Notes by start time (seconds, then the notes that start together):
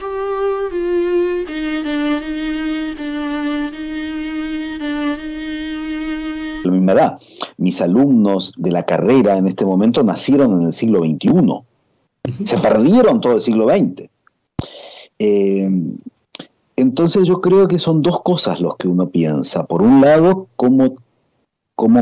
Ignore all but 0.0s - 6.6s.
0.00 G4
0.70 F4
1.47 D#4
1.84 D4
2.20 D#4
2.98 D4
3.72 D#4
4.79 D4
5.17 D#4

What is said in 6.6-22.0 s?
la misma edad. Mis alumnos de la carrera en este momento nacieron en el siglo XXI. Se perdieron todo el siglo XX. Eh, entonces yo creo que son dos cosas los que uno piensa. Por un lado, cómo, cómo